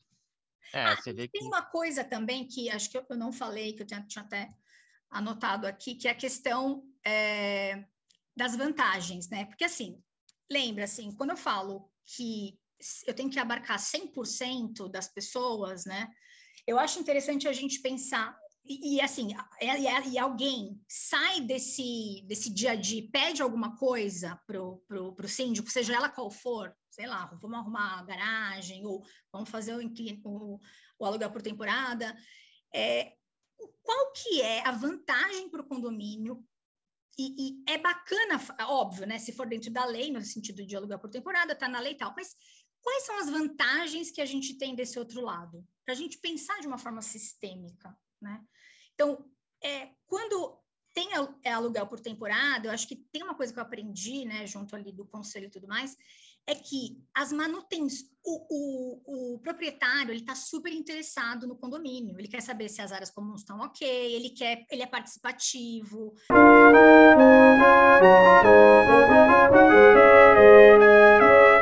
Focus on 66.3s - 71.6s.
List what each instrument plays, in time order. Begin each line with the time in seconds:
66.30 tuba D4, trombone F4, horn A#4, trumpet F5
66.72 trombone D#4, tuba D#4, trumpet G5
67.15 tuba C4, horn C5, trumpet G#5
67.58 tuba C#4, trombone F4, horn C#5
67.99 tuba F#3, trombone F#4, trumpet A#5
68.24 trombone F4
68.41 tuba G#3, trombone D#4, horn C5, trumpet G#5
68.86 tuba A#3, trombone C#4, horn C#5
69.07 tuba C4, trombone D#4, horn D#5
69.28 tuba C#4, trombone F4, horn C#5
69.51 tuba D#4, trombone F#4, trumpet F#5
69.69 tuba G#3, trombone G#4, horn C5
69.92 tuba C#4, horn C#5, trumpet E5
70.34 tuba G#3, horn C5, trumpet D#5
70.78 horn D#5, trumpet G#5
71.19 tuba C#4, horn C#5, trumpet E5